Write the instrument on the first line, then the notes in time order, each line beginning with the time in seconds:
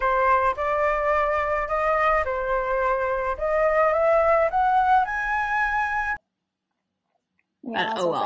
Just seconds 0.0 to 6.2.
flute
0.00 C5
0.56 D5
1.68 D#5
2.24 C5
3.37 D#5
3.93 E5
4.50 F#5
5.04 G#5